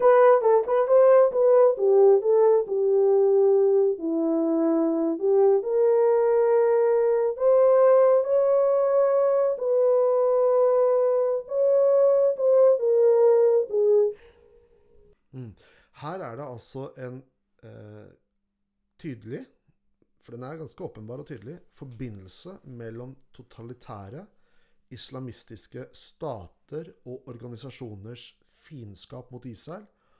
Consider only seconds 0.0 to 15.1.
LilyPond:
\new Staff \with { instrumentName = "horn" } { \time 4/4 \tempo 4 = 136 b'4 a'8 b'8 c''4 b'4 | g'4 a'4 g'2~ | g'4 e'2~ e'8. g'16~ | g'8. ais'2.~ ais'16~ |
ais'8. c''2 cis''4~ cis''16~ | cis''4.~ cis''16 b'2~ b'16~ | b'2 cis''2 | c''4 ais'2 gis'4 | }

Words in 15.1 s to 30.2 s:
Mm. Her er det altså en eh, tydelig, for den er ganske åpenbar og tydelig, forbindelse mellom totalitære, islamistiske stater og organisasjoners fiendskap mot Israel